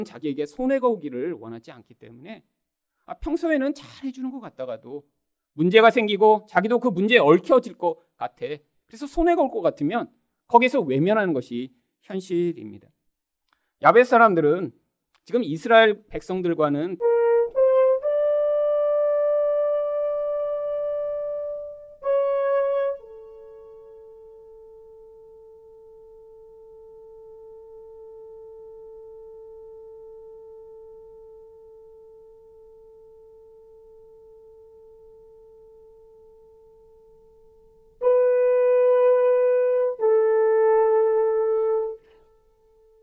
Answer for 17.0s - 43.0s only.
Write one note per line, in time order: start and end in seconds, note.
17.00 17.50 A#4
17.54 18.01 C5
18.01 22.01 D5
22.01 22.99 C#5
22.99 37.99 A4
38.01 39.99 B4
39.99 41.99 A4